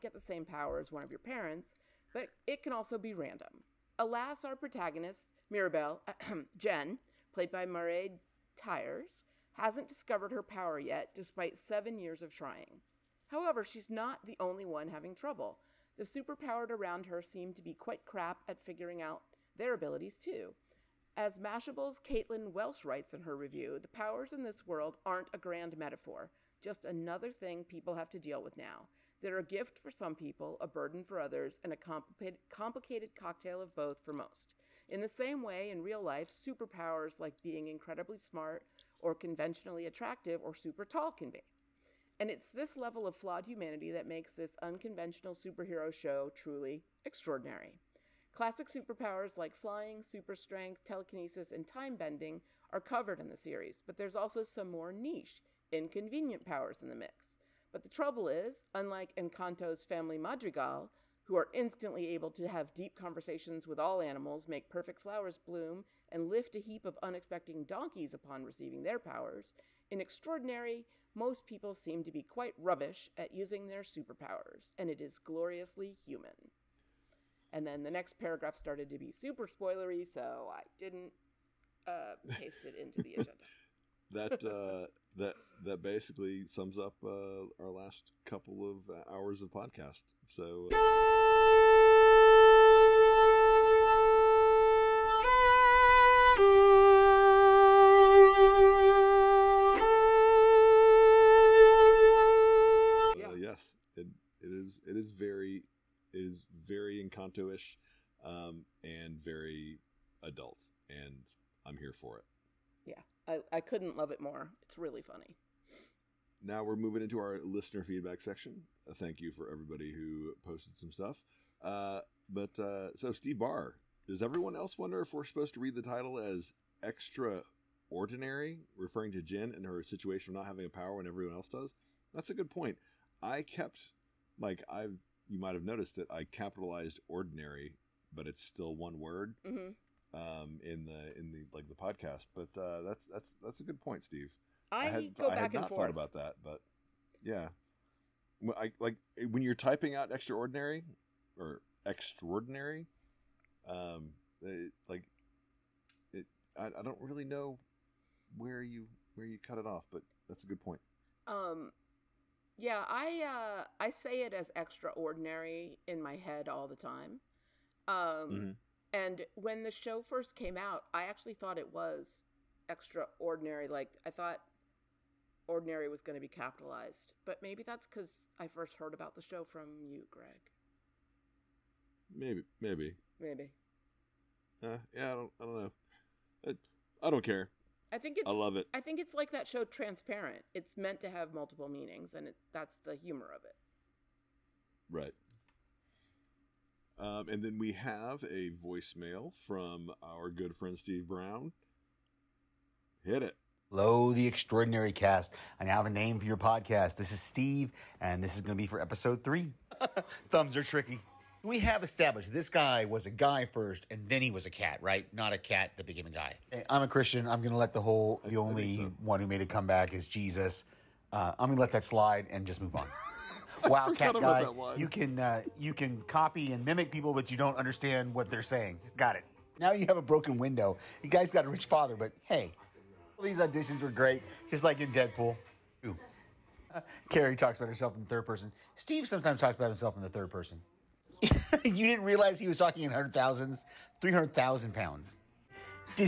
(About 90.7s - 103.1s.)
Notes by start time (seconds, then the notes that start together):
90.72 A4
95.23 B4
96.37 G4
99.79 A4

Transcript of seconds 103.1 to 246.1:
uh, Yeah. yes, it it is it is very it is very Encanto-ish um, and very adult, and I'm here for it. Yeah, I, I couldn't love it more. It's really funny. Now we're moving into our listener feedback section. Thank you for everybody who posted some stuff. Uh, but uh, so Steve Barr does everyone else wonder if we're supposed to read the title as extraordinary, referring to Jen and her situation of not having a power when everyone else does? That's a good point. I kept like I you might have noticed that I capitalized ordinary, but it's still one word Mm-hmm. um, in the in the like the podcast. But uh, that's that's that's a good point, Steve. I, had, go I back and not forth. thought about that, but yeah, I like when you're typing out extraordinary or extraordinary, um, it, like it. I, I don't really know where you where you cut it off, but that's a good point. Um, yeah, I uh, I say it as extraordinary in my head all the time. Um, Mhm. and when the show first came out, I actually thought it was extraordinary. Like I thought ordinary was going to be capitalized, but maybe that's because I first heard about the show from you, Greg. Maybe maybe. Maybe. Uh, yeah, I don't I don't know. I, I don't care. I think it's. I love it. I think it's like that show, Transparent. It's meant to have multiple meanings, and it, that's the humor of it. Right. Um, and then we have a voicemail from our good friend Steve Brown. Hit it. Hello, the extraordinary cast. I now have a name for your podcast. This is Steve, and this is going to be for episode three. Thumbs are tricky. We have established this guy was a guy first, and then he was a cat, right? Not a cat that became a guy. I'm a Christian. I'm going to let the whole, the only so. one who made a comeback is Jesus. Uh, I'm going to let that slide and just move on. wow, cat guy, you can uh, you can copy and mimic people, but you don't understand what they're saying. Got it. Now you have a broken window. You guys got a rich father, but hey, these auditions were great, just like in Deadpool. Ooh. Carrie talks about herself in the third person. Steve sometimes talks about himself in the third person. you didn't realize he was talking in hundred thousands, three hundred thousand pounds. Did